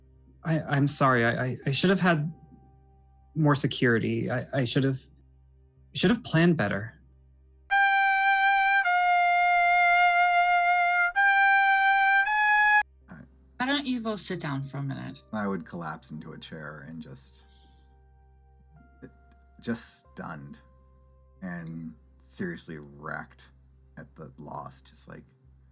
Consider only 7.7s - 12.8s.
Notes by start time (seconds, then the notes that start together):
7.70 G5
8.84 F5
11.14 G5
12.25 G#5